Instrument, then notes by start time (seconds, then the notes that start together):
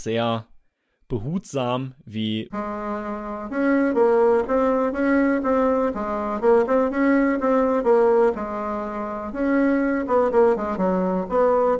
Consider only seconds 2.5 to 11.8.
bassoon
2.52 G#3
3.50 C#4
3.94 A#3
4.47 C4
4.92 C#4
5.43 C4
5.94 G#3
6.40 A#3
6.66 C4
6.90 C#4
7.40 C4
7.83 A#3
8.35 G#3
9.32 C#4
10.07 B3
10.31 A#3
10.56 G#3
10.77 F#3
11.29 B3